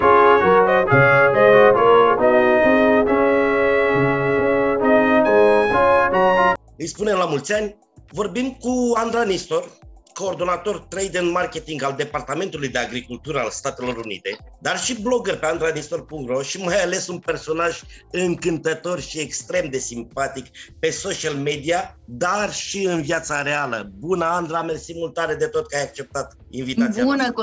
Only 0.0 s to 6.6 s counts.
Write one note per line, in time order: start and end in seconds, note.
0.00 0.42 C#4
0.00 0.39 F4
0.00 0.43 G#4
0.00 0.65 C#5
0.39 0.86 F#3
0.39 0.83 F#4
0.39 0.65 A#4
0.65 0.87 C5
0.65 0.88 D#5
0.86 1.32 C#3
0.86 1.52 G#4
0.86 1.33 C#5
0.86 1.33 F5
1.32 1.75 G#3
1.32 1.77 C5
1.32 1.75 D#5
1.52 1.74 F#4
1.74 2.18 A#3
1.74 2.17 F4
1.74 2.06 A#4
1.74 2.18 C#5
2.06 2.17 G#4
2.17 2.62 B3
2.17 3.05 D#4
2.17 2.62 F#4
2.17 3.06 D#5
2.63 3.07 C4
2.63 5.23 G#4
3.06 4.79 C#4
3.06 3.93 C#4
3.06 4.81 E5
3.93 4.37 C#3
4.38 4.81 C#4
4.79 5.25 C4
4.79 5.67 D#4
4.79 5.24 D#5
5.23 5.69 G#3
5.23 5.67 C5
5.23 6.11 G#5
5.69 6.11 C#4
5.69 6.11 F4
5.69 6.56 C#5
6.11 6.55 F#3
6.11 6.33 F#4
6.11 6.56 A#5
6.36 6.56 F4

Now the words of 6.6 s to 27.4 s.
Îi spunem la mulți ani. Vorbim cu Andra Nistor, coordonator trade and marketing al Departamentului de Agricultură al Statelor Unite, dar și blogger pe andranistor.ro și mai ales un personaj încântător și extrem de simpatic pe social media, dar și în viața reală. Bună, Andra, mersi mult tare de tot că ai acceptat invitația Bună, noastră.